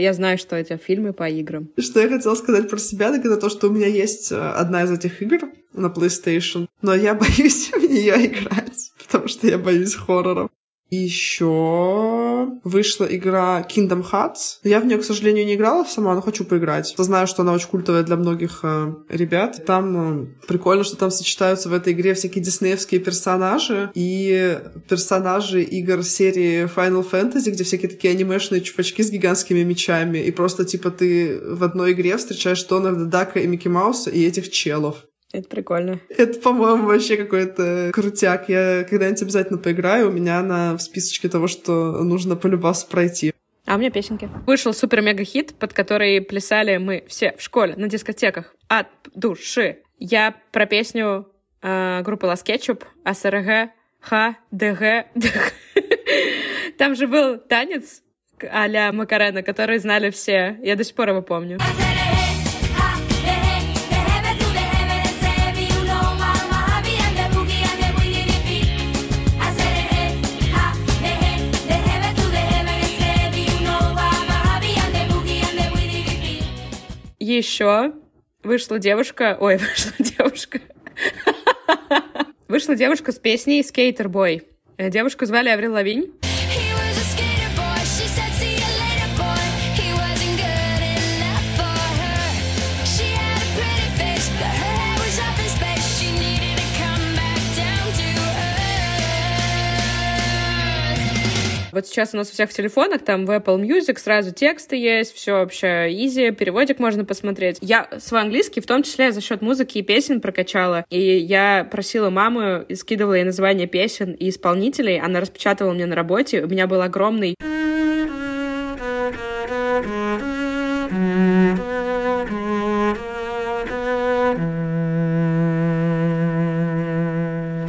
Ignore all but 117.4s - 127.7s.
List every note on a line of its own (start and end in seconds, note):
117.40 118.08 D#4
118.08 118.78 C#4
118.78 119.13 B3
119.15 119.48 A#3
119.48 119.83 B3
119.84 120.19 G#3
120.19 120.89 C#4
120.90 121.56 F#3
121.56 122.26 B3
122.28 122.95 G#3
122.95 123.65 A#3
123.69 124.36 B3
124.36 127.67 E3